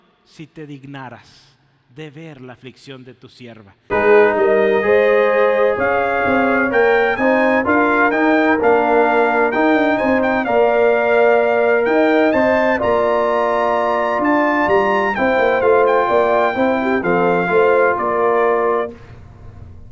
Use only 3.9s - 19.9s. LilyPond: <<
  \new Staff \with { instrumentName = "trumpet" } { \time 4/4 \tempo 4 = 128 b'4 dis''2. | f''2 g''4 gis''4 | f''4 g''4 f''2 | g''4 gis''8 g''8 f''2~ |
f''4 g''4 a''4 ais''4~ | ais''2 a''4 ais''4 | g''4 f''8 g''2~ g''8 | f''2 d''2 | }
  \new Staff \with { instrumentName = "horn" } { \time 4/4 gis'4 ais'4 c''2 | cis''2. c''4 | ais'1~ | ais'4 c''4 d''2~ |
d''4 dis''2 d''4~ | d''1 | c''2 d''4 c''8 g'8 | a'4 c''4 ais'2 | }
  \new Staff \with { instrumentName = "trombone" } { \time 4/4 dis'2 gis'2~ | gis'2 ais'4 dis'4 | f'4 dis'4 d'2 | dis'2 ais'2~ |
ais'2 c''4 f'4~ | f'1 | e'4 f'2 e'4 | c'4 f'2. | }
  \new Staff \with { instrumentName = "tuba" } { \time 4/4 gis4 g4 gis2 | cis'4 c'4 ais4 c'4 | d'4 dis'4 ais2 | dis'8 d'8 c'4 ais2~ |
ais4 dis'4 c'4 ais4~ | ais2 d'4 g4 | c'8 ais8 a4 ais4 c'4 | f4 a4 ais2 | }
>>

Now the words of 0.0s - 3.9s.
si te dignaras de ver la aflicción de tu sierva.